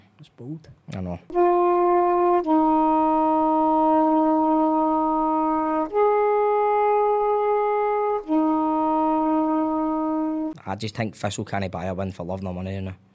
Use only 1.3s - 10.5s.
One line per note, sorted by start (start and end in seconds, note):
1.30 2.42 F4
2.42 5.88 D#4
5.89 8.20 G#4
8.23 10.53 D#4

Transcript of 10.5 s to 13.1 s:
I just think Thistle can't buy a win for love nor money. You know.